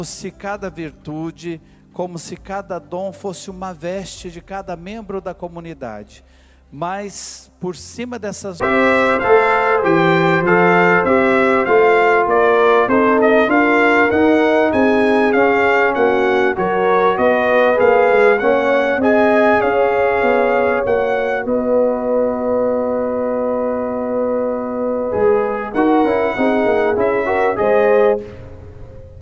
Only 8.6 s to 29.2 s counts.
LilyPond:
<<
  \new Staff \with { instrumentName = "trumpet" } { \time 4/4 \tempo 4 = 98 e''4 f''4 g''4 f''4 | e''4 f''4 d''4 c''8 dis''8 | f''4 fis''4 gis''4 f''4 | fis''4 cis''4 dis''4 f''4 |
fis''4 gis''4 f''2 | fis''4 dis''2.~ | dis''1 | fis''2 e''4 dis''4 | }
  \new Staff \with { instrumentName = "horn" } { \time 4/4 c''1~ | c''2 ais'4 a'4 | ais'2 gis'2 | fis'4 ais'4 b'2 |
cis''4 dis''4 cis''2~ | cis''4 b'2.~ | b'1 | ais'4 gis'4. ais'8 c''4 | }
  \new Staff \with { instrumentName = "trombone" } { \time 4/4 g'4 a'4 g'4 a'4 | g'4 f'2 dis'4 | f'4 dis'2 cis'4~ | cis'4 fis'2 gis'4 |
cis'4 gis'2. | fis'1~ | fis'2. gis'4 | fis'8 e'8 dis'4 e'8 fis'8 gis'4 | }
  \new Staff \with { instrumentName = "tuba" } { \time 4/4 c'4 a4 e4 f4 | c'4 a4 ais4 c'4 | d'4 dis'4 c'4 cis'4 | ais4 fis4 b4 ais8 gis8 |
ais4 c'4 cis'4 b4 | ais4 b2.~ | b2. gis4 | dis'8 cis'8 c'8 ais8 cis'4 gis4 | }
>>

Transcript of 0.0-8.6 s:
se cada virtude, como se cada dom fosse uma veste de cada membro da comunidade. Mas por cima dessas